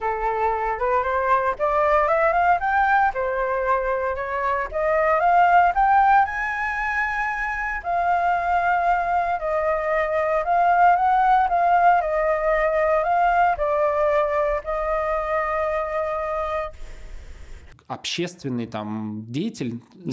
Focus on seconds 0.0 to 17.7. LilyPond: \new Staff \with { instrumentName = "flute" } { \time 4/4 \tempo 4 = 115 a'4. b'8 c''4 d''4 | e''8 f''8 g''4 c''2 | cis''4 dis''4 f''4 g''4 | gis''2. f''4~ |
f''2 dis''2 | f''4 fis''4 f''4 dis''4~ | dis''4 f''4 d''2 | dis''1 | }